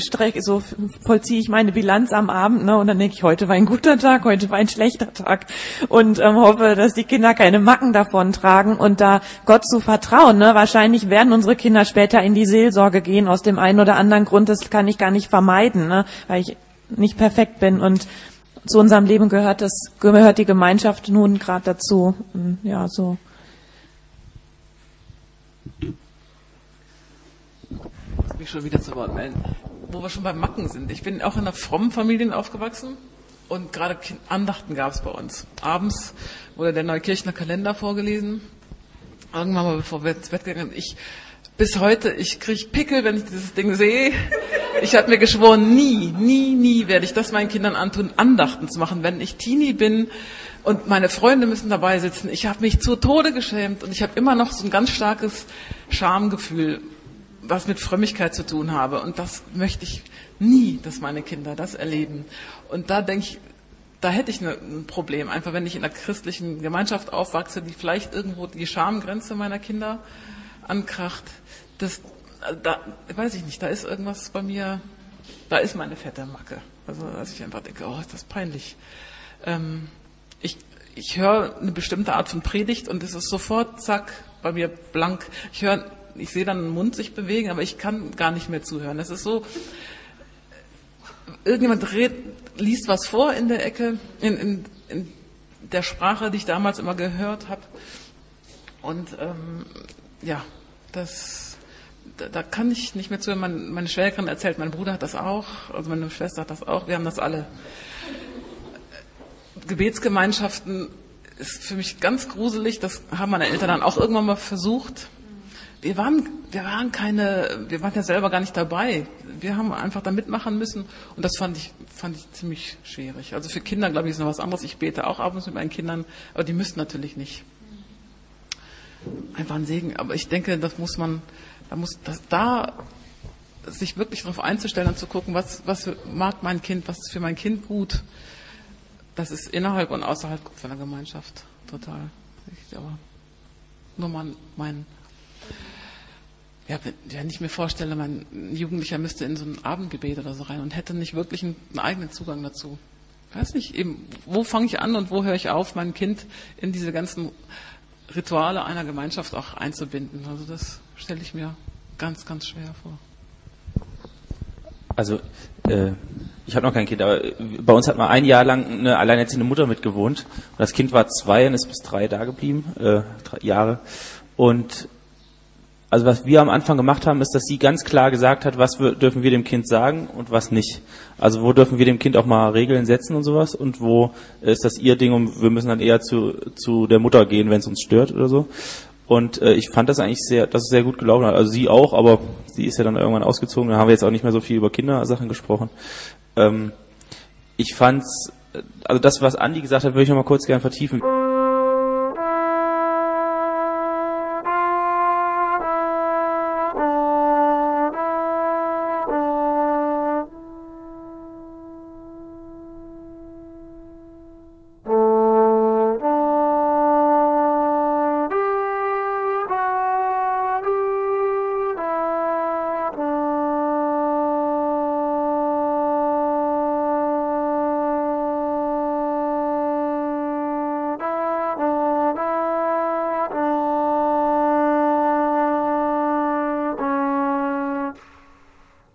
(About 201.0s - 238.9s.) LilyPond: \new Staff \with { instrumentName = "trombone" } { \time 4/4 \tempo 4 = 52 c'4 e'2 f'4 | e'4 d'4 e'4 d'4 | e'1 | a4 d'2 g'4 |
fis'4 g'4 e'4 d'4~ | d'1~ | d'2 e'8 d'8 e'4 | d'2. cis'4 | }